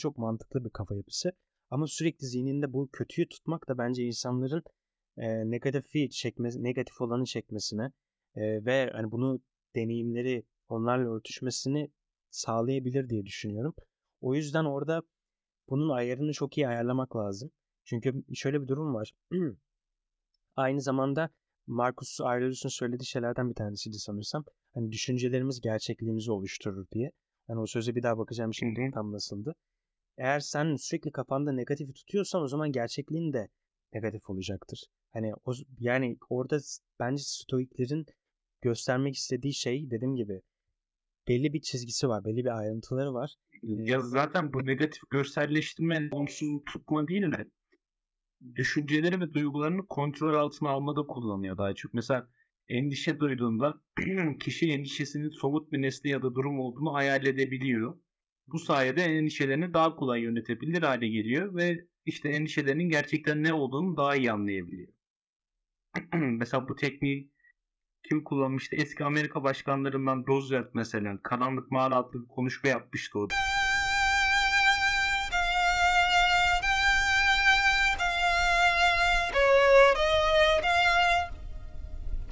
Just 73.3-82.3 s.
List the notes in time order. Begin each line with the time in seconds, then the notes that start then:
73.30 G5
75.31 F5
76.62 G5
77.98 F5
79.33 C#5
79.95 D#5
80.62 F5